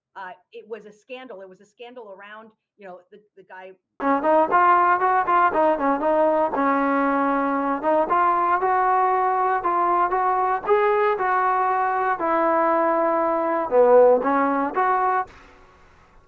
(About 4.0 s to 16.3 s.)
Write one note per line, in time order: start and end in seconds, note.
4.00 4.22 C#4
4.22 4.48 D#4
4.51 5.00 F4
5.00 5.25 F#4
5.26 5.52 F4
5.53 5.78 D#4
5.78 6.00 C#4
6.00 6.51 D#4
6.54 7.82 C#4
7.82 8.07 D#4
8.09 8.60 F4
8.60 9.63 F#4
9.63 10.10 F4
10.10 10.62 F#4
10.66 11.17 G#4
11.17 12.18 F#4
12.18 13.69 E4
13.69 14.21 B3
14.22 14.74 C#4
14.75 15.26 F#4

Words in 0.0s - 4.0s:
uh, it was a scandal. It was a scandal around you know the the guy,